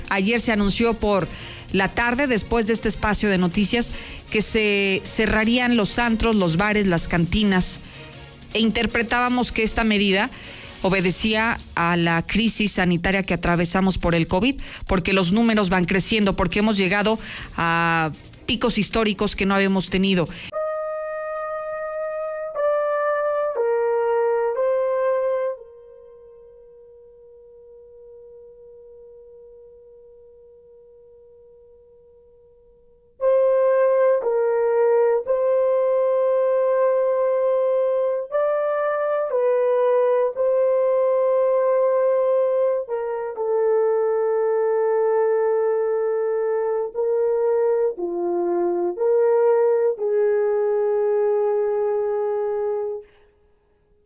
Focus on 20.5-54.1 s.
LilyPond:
\new Staff \with { instrumentName = "horn" } { \time 4/4 \tempo 4 = 59 dis''2 d''4 ais'4 | c''4 ais'2.~ | ais'1~ | ais'8 c''4 ais'4 c''4.~ |
c''4. d''4 b'4 c''8~ | c''2 ais'8 a'4.~ | a'2 ais'4 f'4 | ais'4 gis'2. | }